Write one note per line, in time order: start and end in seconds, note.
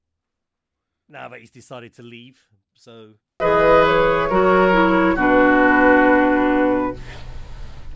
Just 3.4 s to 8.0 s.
3.40 4.30 E3
3.40 4.29 G#4
3.40 4.28 B4
3.40 3.85 D#5
3.86 5.18 C#5
4.29 5.15 F#3
4.29 4.72 F#4
4.29 5.15 A#4
4.72 5.16 E4
5.15 6.92 B2
5.15 6.93 D4
5.15 6.91 F#4
5.15 6.96 B4